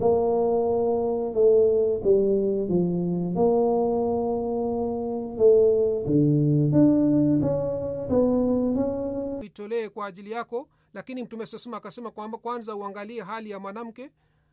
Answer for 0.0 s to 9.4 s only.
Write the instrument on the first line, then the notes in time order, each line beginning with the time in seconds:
tuba
0.00 A#3
1.34 A3
2.03 G3
2.68 F3
3.35 A#3
5.37 A3
6.06 D3
6.72 D4
7.41 C#4
8.09 B3
8.75 C#4